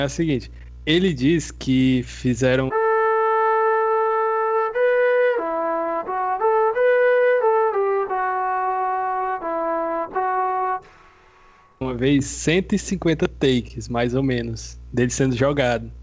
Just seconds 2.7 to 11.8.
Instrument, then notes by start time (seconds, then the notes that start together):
trombone
2.70 A4
4.73 B4
5.38 E4
6.06 F#4
6.39 A4
6.74 B4
7.41 A4
7.73 G4
8.09 F#4
9.41 E4
10.14 F#4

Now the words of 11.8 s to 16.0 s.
uma vez 150 takes, mais ou menos, dele sendo jogado,